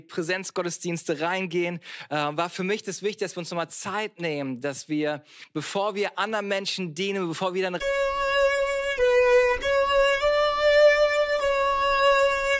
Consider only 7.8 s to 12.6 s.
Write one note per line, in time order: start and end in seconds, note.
7.80 8.97 C#5
8.97 9.57 B4
9.62 10.21 C#5
10.21 11.40 D5
11.40 12.59 C#5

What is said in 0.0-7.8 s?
Präsenzgottesdienste reingehen, äh, war für mich das wichtig, dass wir uns nochmal Zeit nehmen, dass wir, bevor wir anderen Menschen dienen, bevor wir einen